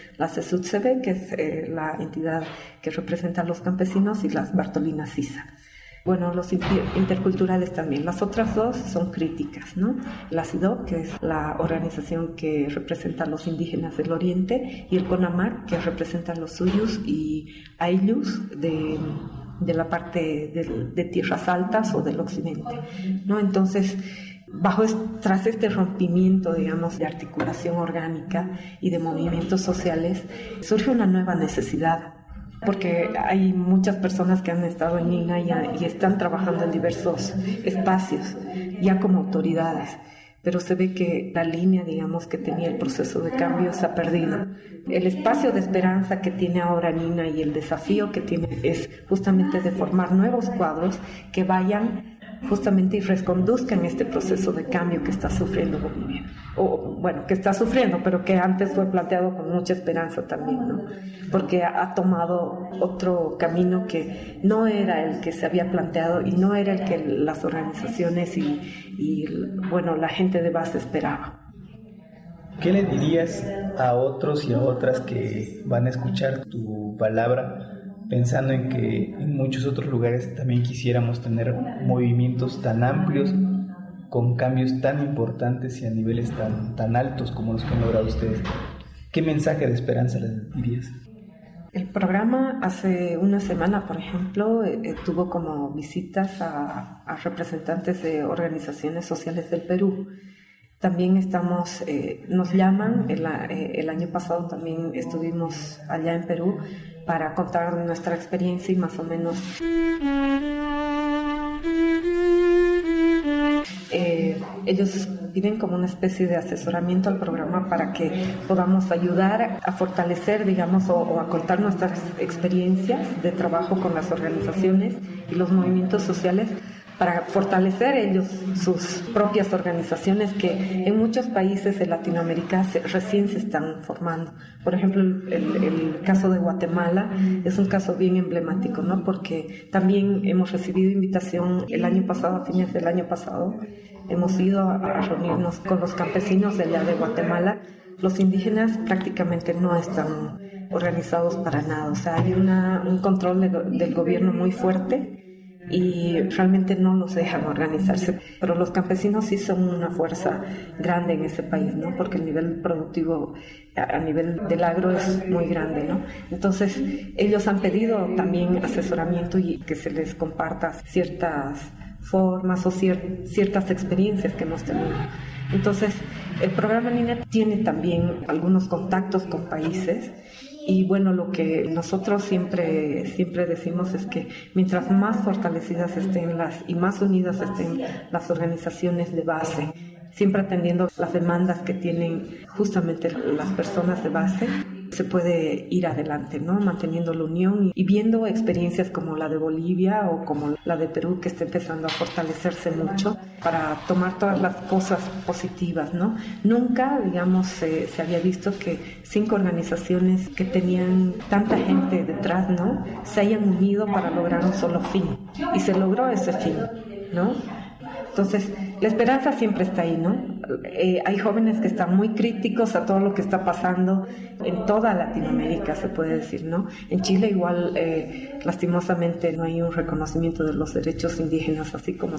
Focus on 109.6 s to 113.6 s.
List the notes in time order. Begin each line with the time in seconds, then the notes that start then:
109.60 E4
110.01 C#4
110.40 D4
111.63 E4
112.02 F4
112.83 E4
113.23 D4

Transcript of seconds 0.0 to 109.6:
la CESUTCB, que es eh, la entidad que representa a los campesinos, y las Bartolina Sisa. Bueno, los interculturales también. Las otras dos son críticas, ¿no? La CIDO, que es la organización que representa a los indígenas del Oriente, y el CONAMAR, que representa a los suyos y Ayllus de, de la parte de, de tierras altas o del occidente, ¿no? Entonces, bajo tras este rompimiento, digamos, de articulación orgánica y de movimientos sociales, surge una nueva necesidad porque hay muchas personas que han estado en INA y, están trabajando en diversos espacios, ya como autoridades, pero se ve que la línea, digamos, que tenía el proceso de cambio se ha perdido. El espacio de esperanza que tiene ahora Nina y el desafío que tiene es justamente de formar nuevos cuadros que vayan justamente y reconduzcan este proceso de cambio que está sufriendo Bolivia. O bueno, que está sufriendo, pero que antes fue planteado con mucha esperanza también, ¿no? Porque ha, tomado otro camino que no era el que se había planteado y no era el que las organizaciones y, y bueno, la gente de base esperaba. ¿Qué le dirías a otros y a otras que van a escuchar tu palabra pensando en que en muchos otros lugares también quisiéramos tener movimientos tan amplios, con cambios tan importantes y a niveles tan, tan altos como los que han logrado ustedes. ¿Qué mensaje de esperanza les dirías? El programa hace una semana, por ejemplo, eh, eh, tuvo como visitas a, representantes de organizaciones sociales del Perú. También estamos, eh, nos llaman, el, el, año pasado también estuvimos allá en Perú para contar nuestra experiencia y más o menos